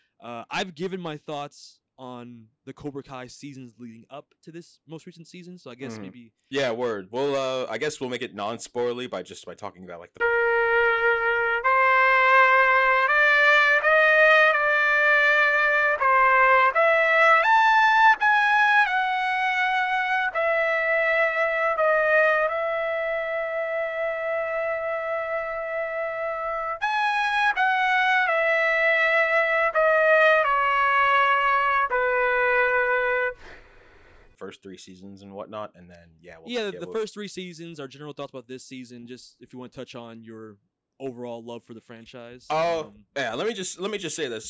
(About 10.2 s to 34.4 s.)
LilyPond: \new Staff \with { instrumentName = "trumpet" } { \time 4/4 \tempo 4 = 83 ais'2 c''2 | d''4 dis''4 d''2 | c''4 e''4 a''4 gis''4 | fis''2 e''2 |
dis''4 e''2.~ | e''2. gis''4 | fis''4 e''2 dis''4 | cis''2 b'2 | }